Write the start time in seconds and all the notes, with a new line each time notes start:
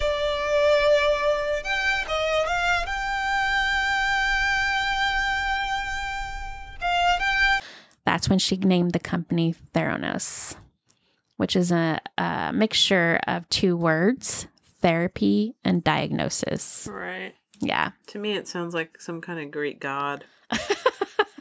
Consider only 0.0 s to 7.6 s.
0.00 D5
1.63 G5
2.08 D#5
2.46 F5
2.85 G5
6.81 F5
7.19 G5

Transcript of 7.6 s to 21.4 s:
That's when she named the company Theranos, which is a, a mixture of two words therapy and diagnosis. Right. Yeah. To me, it sounds like some kind of Greek god.